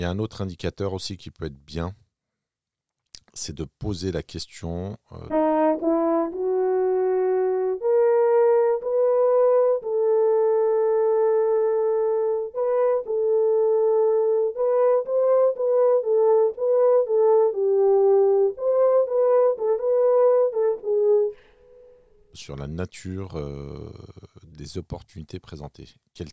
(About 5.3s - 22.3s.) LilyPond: \new Staff \with { instrumentName = "horn" } { \time 4/4 \tempo 4 = 120 dis'4 e'4 fis'2~ | fis'4 ais'2 b'4~ | b'4 a'2.~ | a'2~ a'8 b'4 a'8~ |
a'2~ a'8 b'4 c''8~ | c''8 b'4 a'4 b'4 a'8~ | a'8 g'2 c''4 b'8~ | b'8 a'8 b'4. a'8 gis'4 | }